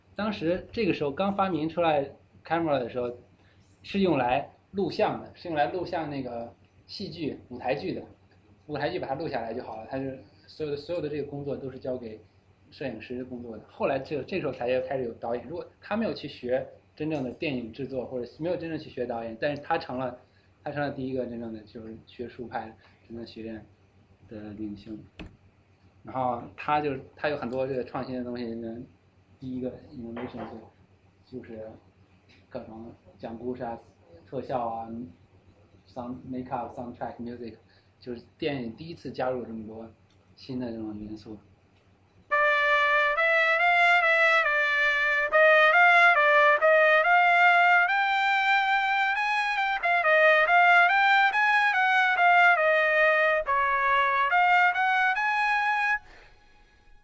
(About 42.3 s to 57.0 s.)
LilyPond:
\new Staff \with { instrumentName = "trumpet" } { \time 4/4 \tempo 4 = 140 d''2 e''4 f''4 | e''4 d''2 dis''4 | f''4 d''4 dis''4 f''4~ | f''4 g''2. |
gis''4 g''8 f''8 dis''4 f''4 | g''4 gis''4 fis''4 f''4 | dis''2 cis''2 | f''4 fis''4 gis''2 | }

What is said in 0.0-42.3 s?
当时这个时候刚发明出来 camera 的时候，是用来录像的，是用来录像那个戏剧舞台剧的，舞台剧把它录下来就好了。他是所有的所有的这个工作都是交给摄影师工作的。后来这这时候才又开始有导演。如果他没有去学真正的电影制作，或者没有真正去学导演，但是他成了。他成了第一个真正的就是学术派真正学院的领袖，然后他就他有很多这个创新的东西，第一个 innovation 就就是 各种讲故事啊、特效啊、sound make up、soundtrack music，就是电影第一次加入这么多新的这种元素。